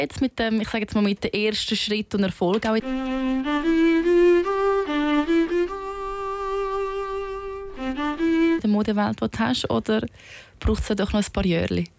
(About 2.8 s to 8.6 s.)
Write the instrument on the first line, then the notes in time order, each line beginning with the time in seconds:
viola
2.82 C4
3.44 D4
3.63 E4
4.03 F4
4.44 G4
4.86 D4
5.26 E4
5.49 F4
5.67 G4
7.77 C4
7.96 D4
8.18 E4